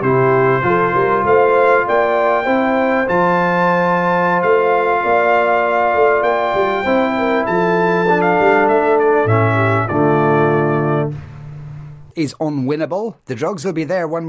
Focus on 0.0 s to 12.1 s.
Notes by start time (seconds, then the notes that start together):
0.00 C3 E4 G4 C5
0.62 F3 F4 A4
0.93 G3 A#4
1.24 A3 C5 F5
1.86 A#3 D5 G5
2.43 C4 E4 C5
3.06 F3 F4 A5
4.42 A3 F5
5.02 A#3 D5
5.94 A3
6.22 A#3 G5
6.54 G3
6.82 C4 E4 C5
7.17 A#4
7.45 F3 A4 A5
8.08 D4
8.21 F5
8.39 G3
8.67 A3 E5
8.98 D5
9.25 A2 C#4 E5
9.54 G4
9.86 D3 A3 F4 D5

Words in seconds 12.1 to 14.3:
is unwinnable. The drugs will be there one